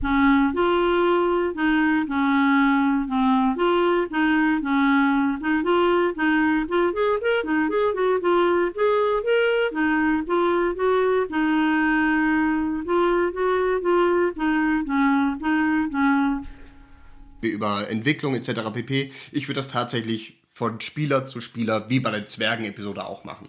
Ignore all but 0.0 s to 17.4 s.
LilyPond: \new Staff \with { instrumentName = "clarinet" } { \time 4/4 \tempo 4 = 117 cis'4 f'2 dis'4 | cis'2 c'4 f'4 | dis'4 cis'4. dis'8 f'4 | dis'4 f'8 gis'8 ais'8 dis'8 gis'8 fis'8 |
f'4 gis'4 ais'4 dis'4 | f'4 fis'4 dis'2~ | dis'4 f'4 fis'4 f'4 | dis'4 cis'4 dis'4 cis'4 | }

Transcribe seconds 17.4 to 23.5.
wir über Entwicklung etc. pp. Ich würde das tatsächlich von Spieler zu Spieler wie bei der Zwergen-Episode auch machen.